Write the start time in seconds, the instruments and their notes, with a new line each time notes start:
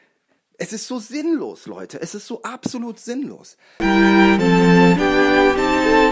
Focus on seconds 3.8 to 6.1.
3.80 cello G3, viola E4, violin A#4 G5
4.38 cello F3, viola C4, violin A4 A5
4.95 cello B3, viola D4, violin G4 G5
5.56 cello C4, viola D#4, violin A5
5.84 violin A4